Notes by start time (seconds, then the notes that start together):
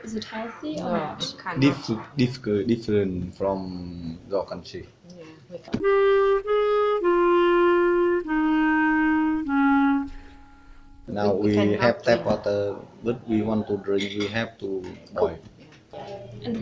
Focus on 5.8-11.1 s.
5.80 G4
6.44 G#4
7.01 F4
8.24 D#4
9.44 C#4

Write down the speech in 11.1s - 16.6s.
now we, we have tap water, but we want to drink, we have to boil. And